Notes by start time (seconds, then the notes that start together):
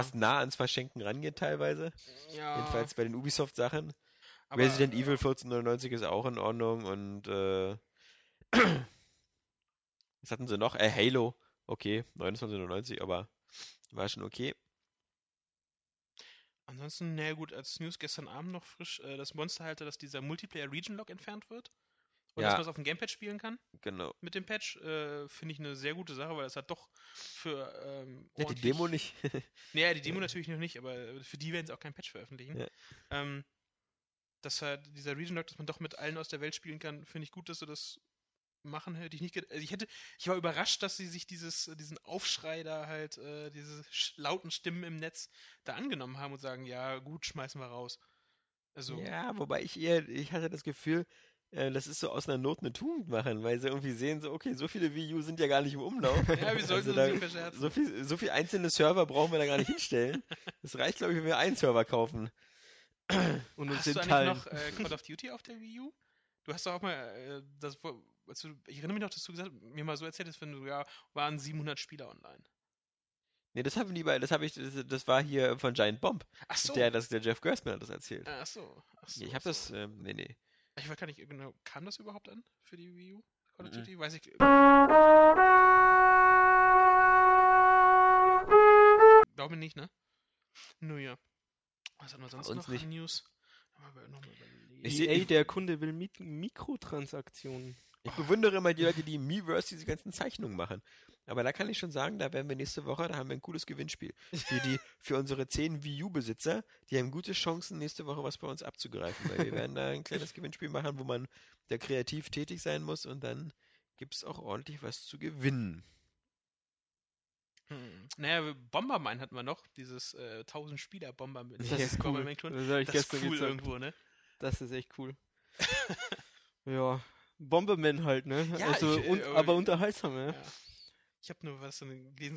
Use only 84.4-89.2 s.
84.40 C#4
84.89 D#4
85.36 F#4
88.50 G#4
88.98 A4